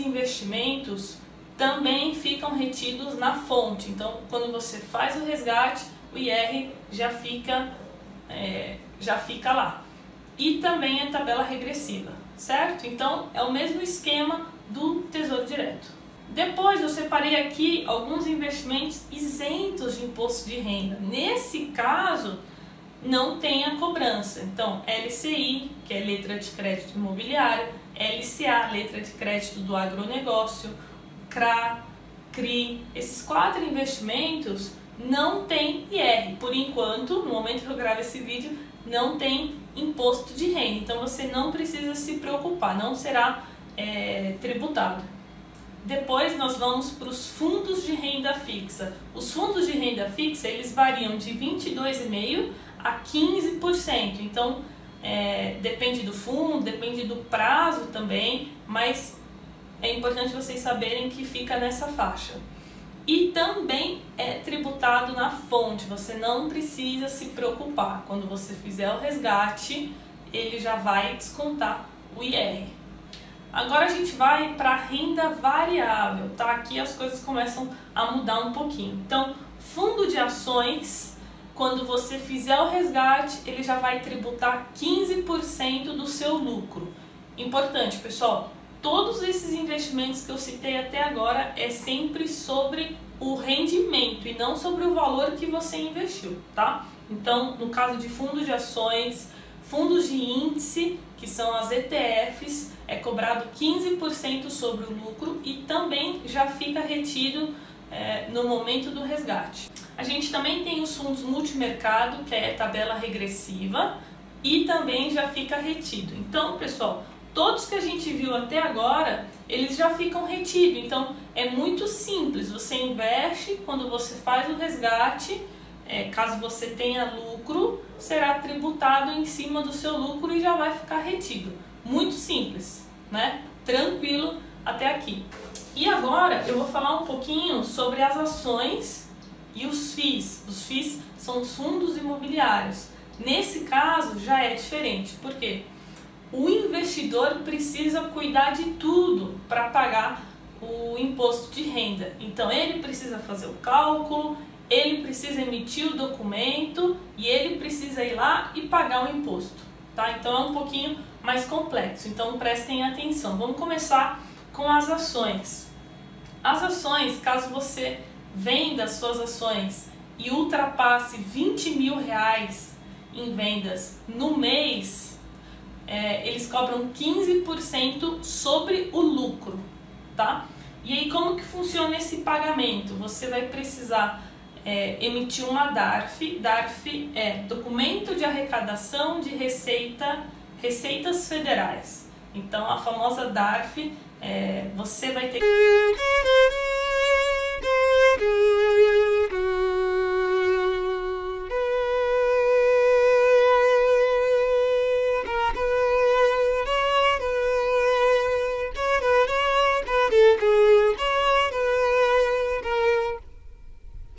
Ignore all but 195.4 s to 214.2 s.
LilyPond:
\new Staff \with { instrumentName = "violin" } { \time 4/4 \tempo 4 = 108 gis'4 cis''8 c''8 cis''2 | c''4 gis'2 fis'4~ | fis'2. b'4~ | b'1~ |
b'4.~ b'16 ais'8 b'4.~ b'16~ | b'16 cis''4 b'2~ b'8. | cis''8 b'8 cis''4 b'8 a'8 gis'4 | cis''4 b'2 ais'4 | }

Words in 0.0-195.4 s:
investimentos também ficam retidos na fonte. Então, quando você faz o resgate, o IR já fica, é, já fica lá e também a tabela regressiva, certo? Então é o mesmo esquema do Tesouro Direto. Depois eu separei aqui alguns investimentos isentos de imposto de renda. Nesse caso, não tem a cobrança. Então, LCI, que é letra de crédito imobiliário, LCA, letra de crédito do agronegócio, CRA, CRI, esses quatro investimentos não tem IR. Por enquanto, no momento que eu gravo esse vídeo, não tem imposto de renda. Então você não precisa se preocupar, não será é, tributado. Depois nós vamos para os fundos de renda fixa. Os fundos de renda fixa eles variam de 22,5% a 15%. Então é, depende do fundo, depende do prazo também, mas é importante vocês saberem que fica nessa faixa e também é tributado na fonte. Você não precisa se preocupar. Quando você fizer o resgate, ele já vai descontar o IR. Agora a gente vai para a renda variável, tá? Aqui as coisas começam a mudar um pouquinho. Então, fundo de ações, quando você fizer o resgate, ele já vai tributar 15% do seu lucro. Importante, pessoal, todos esses investimentos que eu citei até agora é sempre sobre o rendimento e não sobre o valor que você investiu, tá? Então, no caso de fundos de ações, fundos de índice, que são as ETFs, é cobrado 15% sobre o lucro e também já fica retido é, no momento do resgate. A gente também tem os fundos multimercado, que é tabela regressiva, e também já fica retido. Então, pessoal, todos que a gente viu até agora, eles já ficam retidos. Então é muito simples. Você investe, quando você faz o resgate, é, caso você tenha lucro, será tributado em cima do seu lucro e já vai ficar retido. Muito simples, né? Tranquilo até aqui. E agora eu vou falar um pouquinho sobre as ações e os FIIs. Os FIIs são os fundos imobiliários. Nesse caso já é diferente. Por quê? O investidor precisa cuidar de tudo para pagar o imposto de renda. Então ele precisa fazer o cálculo, ele precisa emitir o documento e ele precisa ir lá e pagar o imposto, tá? Então é um pouquinho mais complexo. Então prestem atenção. Vamos começar com as ações. As ações, caso você venda suas ações e ultrapasse 20 mil reais em vendas no mês, é, eles cobram 15% sobre o lucro, tá? E aí como que funciona esse pagamento? Você vai precisar é, emitir uma DARF. DARF é Documento de Arrecadação de Receita, Receitas Federais. Então a famosa DARF, é, você vai ter